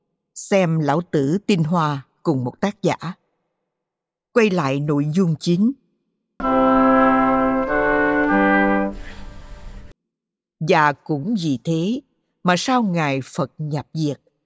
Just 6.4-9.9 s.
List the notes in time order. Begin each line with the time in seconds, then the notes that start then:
6.40 C3 C4 E4 C5
7.65 D3 D4 F#4
8.27 G3 G4 B4